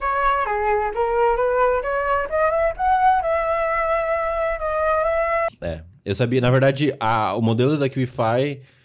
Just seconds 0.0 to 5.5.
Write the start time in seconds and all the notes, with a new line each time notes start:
0.01 C#5
0.45 G#4
0.94 A#4
1.36 B4
1.82 C#5
2.29 D#5
2.50 E5
2.76 F#5
3.21 E5
4.59 D#5
5.04 E5